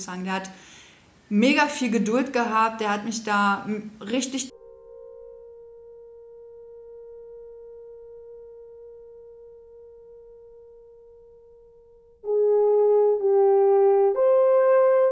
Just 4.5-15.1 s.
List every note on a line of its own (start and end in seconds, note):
4.50 12.23 A#4
12.23 13.20 G#4
13.20 14.15 G4
14.15 15.11 C5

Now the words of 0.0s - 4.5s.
sagen. Der hat mega viel Geduld gehabt, der hat mich da richtig